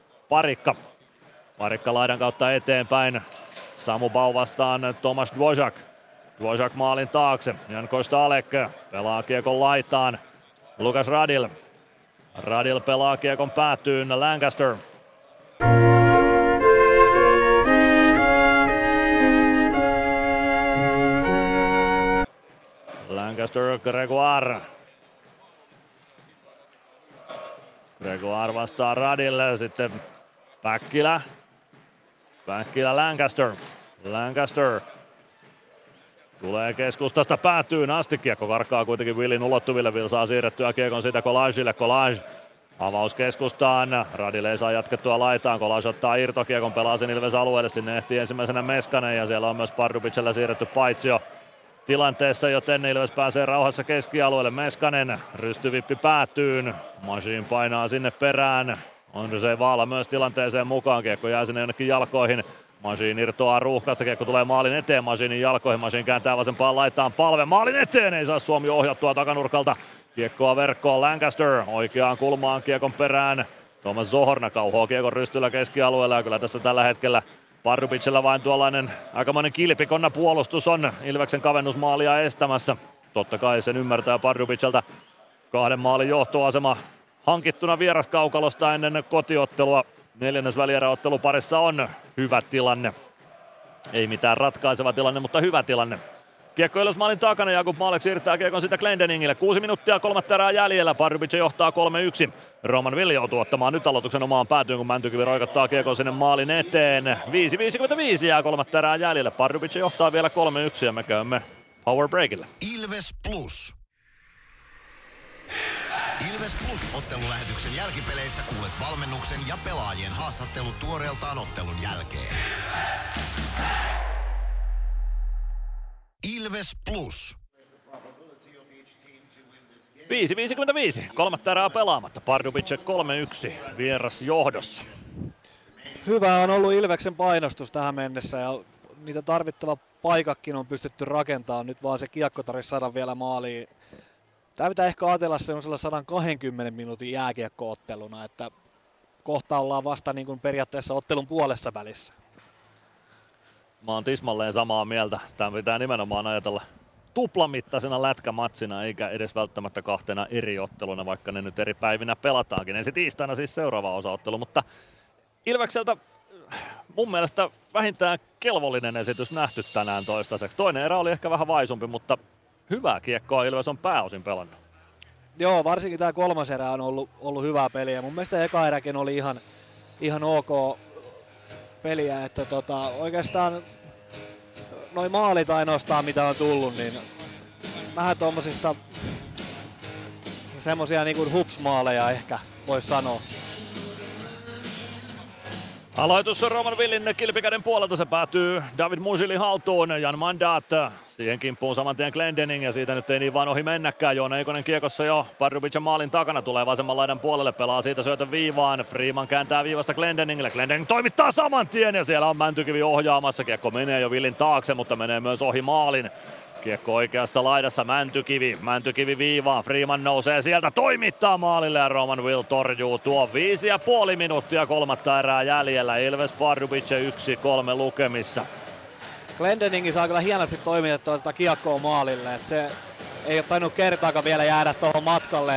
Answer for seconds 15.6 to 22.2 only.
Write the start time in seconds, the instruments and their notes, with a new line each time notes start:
15.60 tuba A#2, cello C#4, flute F4, trumpet A#4
16.13 tuba A#3
16.59 tuba A3, cello F4, flute C5, trumpet C5
17.13 tuba A#3, trumpet C#5
17.40 flute A#4
17.64 tuba C4, cello D#4, flute G#4, trumpet D#5
18.16 tuba C#4, cello C#4, trumpet F5
18.67 cello D#4, trumpet D#5
19.19 tuba C4
19.71 cello C#4, tuba C#4, trumpet F5
20.75 tuba C#3
21.21 tuba F#3, flute A#4, trumpet F#5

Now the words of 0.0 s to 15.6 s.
parikka. Parikka laidan kautta eteenpäin, Samu Bau vastaan Tomas Dvořák. Dvořák maalin taakse. Jan Kostalek pelaa kiekon laitaan. Lukas Radil. Radil pelaa kiekon päätyyn. Lancaster.